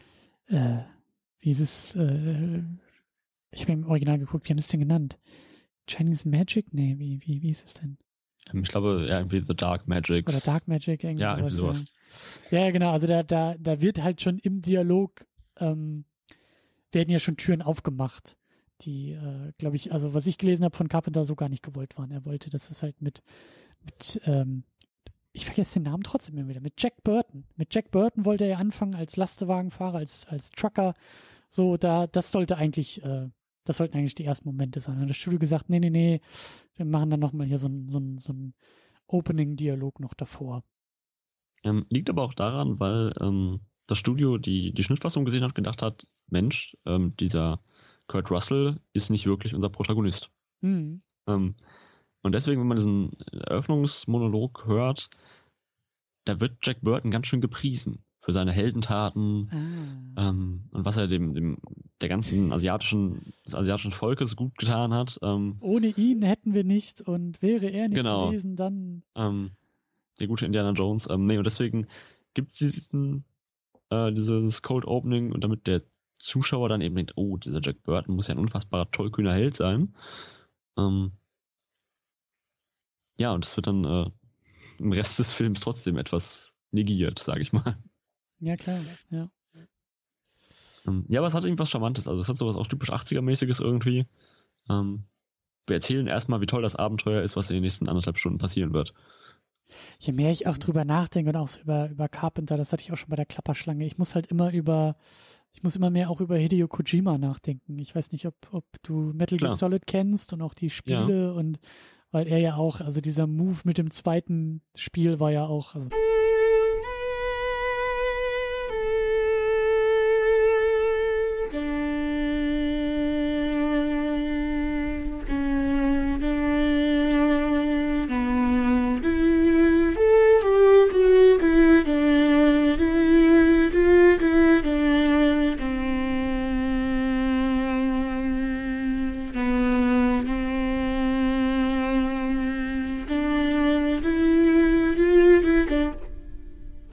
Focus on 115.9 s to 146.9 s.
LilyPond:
\new Staff \with { instrumentName = "viola" } { \time 4/4 \tempo 4 = 64 a'4 b'2 a'4~ | a'2 d'2~ | d'2 cis'4 d'4~ | d'4 b4 e'4 a'8 g'8 |
fis'8 e'8 d'4 e'4 f'8 e'8 | d'4 c'2.~ | c'4 b4 c'2~ | c'4 d'4 e'4 f'8 e'16 d'16 | }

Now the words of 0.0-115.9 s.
äh, wie ist es, äh, ich habe im Original geguckt, wie haben sie es denn genannt? Chinese Magic? Nee, wie, wie, wie ist es denn? Ähm, Ich glaube, ja, irgendwie The Dark Magic. Oder Dark Magic, irgendwie Ja, irgendwie sowas. sowas. Ja. ja, genau, also da, da, da wird halt schon im Dialog ähm, werden ja schon Türen aufgemacht, die, äh, glaube ich, also was ich gelesen habe von Carpenter so gar nicht gewollt waren. Er wollte, dass es halt mit, mit ähm, ich vergesse den Namen trotzdem immer wieder, mit Jack Burton. Mit Jack Burton wollte er anfangen als Lastewagenfahrer, als, als Trucker. So, da, das sollte eigentlich, äh, das sollten eigentlich die ersten Momente sein. Hat das Studio gesagt, nee, nee, nee, wir machen dann nochmal hier so ein, so ein, so ein Opening-Dialog noch davor. Ähm, liegt aber auch daran, weil ähm, das Studio die, die Schnittfassung gesehen hat, gedacht hat, Mensch, ähm, dieser Kurt Russell ist nicht wirklich unser Protagonist. Mhm. Ähm, und deswegen, wenn man diesen Eröffnungsmonolog hört, da wird Jack Burton ganz schön gepriesen für seine Heldentaten ah. ähm, und was er dem, dem der ganzen asiatischen des asiatischen Volkes gut getan hat. Ähm, Ohne ihn hätten wir nicht und wäre er nicht genau, gewesen, dann ähm, der gute Indiana Jones. Ähm, nee, und deswegen gibt es diesen äh, dieses Cold Opening und damit der Zuschauer dann eben denkt, oh, dieser Jack Burton muss ja ein unfassbarer tollkühner Held sein. Ähm, ja, und das wird dann äh, im Rest des Films trotzdem etwas negiert, sage ich mal. Ja, klar, ja. Ähm, ja, aber es hat irgendwas Charmantes. Also es hat sowas auch typisch 80er-mäßiges irgendwie. Ähm, wir erzählen erstmal, wie toll das Abenteuer ist, was in den nächsten anderthalb Stunden passieren wird. Je mehr ich auch drüber nachdenke und auch so über, über Carpenter, das hatte ich auch schon bei der Klapperschlange. Ich muss halt immer über, ich muss immer mehr auch über Hideo Kojima nachdenken. Ich weiß nicht, ob, ob du Metal Gear Solid kennst und auch die Spiele ja. und weil er ja auch, also dieser Move mit dem zweiten Spiel war ja auch, also